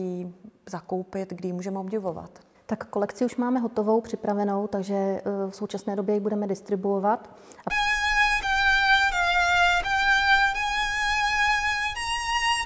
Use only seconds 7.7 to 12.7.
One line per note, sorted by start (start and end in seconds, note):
7.70 8.41 G#5
8.42 9.11 G5
9.11 9.82 F5
9.84 10.54 G5
10.54 11.94 G#5
11.94 12.65 A#5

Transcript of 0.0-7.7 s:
ji zakoupit, kdy ji můžeme obdivovat? Tak kolekci už máme hotovou, připravenou, takže eh, v současné době ji budeme distribuovat a